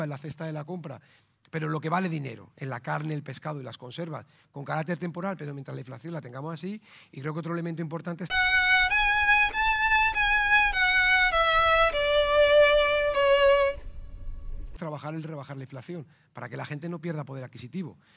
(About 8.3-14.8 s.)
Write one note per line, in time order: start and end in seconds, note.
8.30 8.89 F#5
8.89 9.50 G#5
9.53 10.13 A5
10.14 10.72 G#5
10.72 11.31 F#5
11.31 11.92 E5
11.92 13.13 D5
13.13 13.74 C#5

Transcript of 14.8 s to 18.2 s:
trabajar el rebajar la inflación, para que la gente no pierda poder adquisitivo.